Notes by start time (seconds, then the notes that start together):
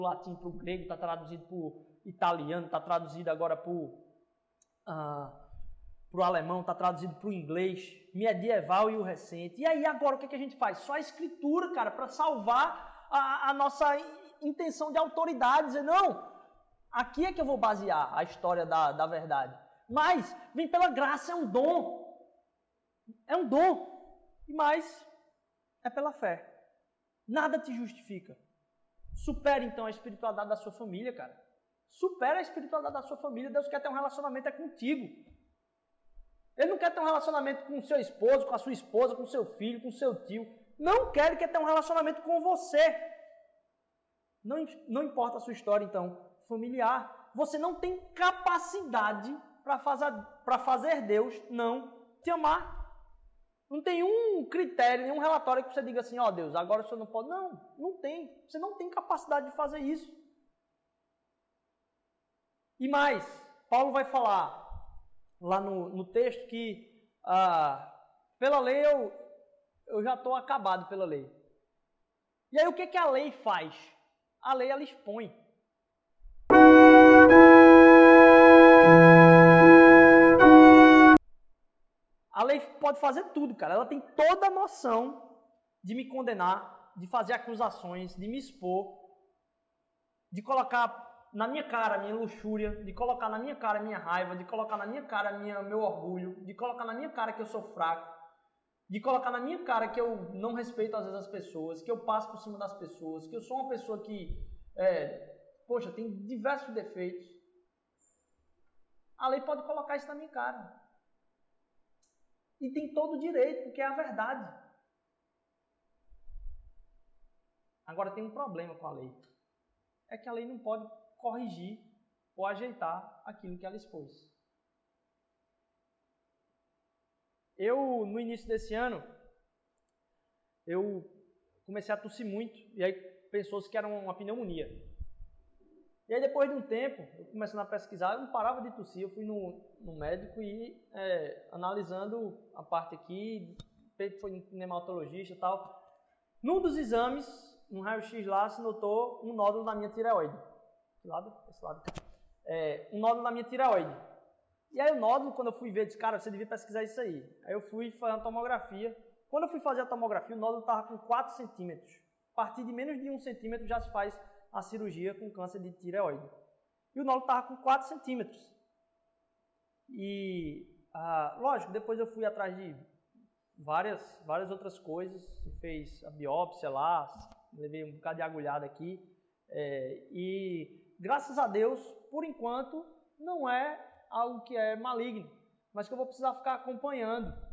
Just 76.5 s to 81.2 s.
76.50 D#4 F#4 B4 F#5
77.28 E4 G#5
78.83 E3
79.60 E4
80.38 D#4 F#4 F#5